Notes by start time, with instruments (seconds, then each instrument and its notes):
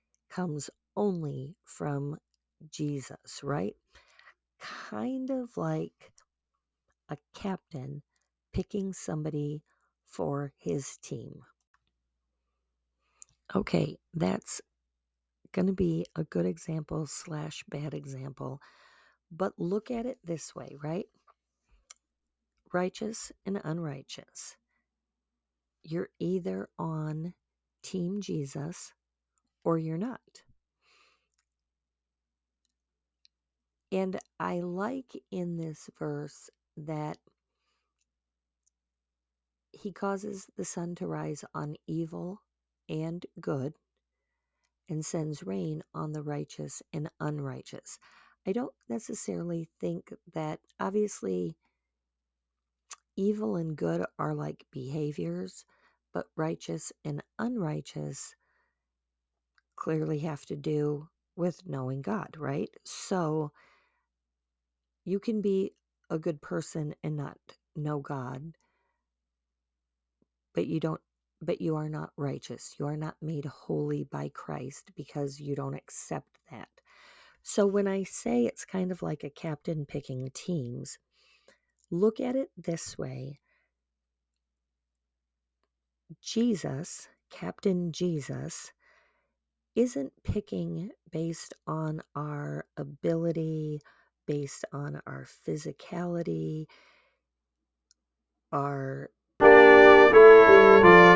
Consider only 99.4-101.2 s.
99.40 tuba A#3, trombone D4, horn G4, trumpet D5
100.11 tuba A3, trombone E4, horn A4, trumpet C#5
100.47 tuba G3
100.82 tuba F3, trombone F4, trumpet D5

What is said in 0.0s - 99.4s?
comes only from Jesus, right? Kind of like a captain picking somebody for his team. Okay, that's going to be a good example slash bad example, but look at it this way, right? Righteous and unrighteous. You're either on Team Jesus or you're not. And I like in this verse that he causes the sun to rise on evil and good and sends rain on the righteous and unrighteous. I don't necessarily think that, obviously, evil and good are like behaviors, but righteous and unrighteous clearly have to do with knowing God, right? So you can be a good person and not know God but you don't but you are not righteous. You are not made holy by Christ because you don't accept that. So when I say it's kind of like a captain picking teams, look at it this way. Jesus, Captain Jesus, isn't picking based on our ability, based on our physicality, our